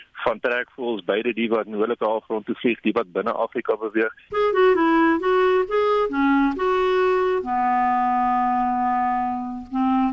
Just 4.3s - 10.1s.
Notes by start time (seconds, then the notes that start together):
4.32 G#4
4.53 F#4
4.75 E4
5.19 F#4
5.68 G#4
6.09 C#4
6.56 F#4
7.42 B3
9.71 C4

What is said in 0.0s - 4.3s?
van trekvoëls beide die wat noordelike halfrond toe vlieg, die wat binne Afrika beweeg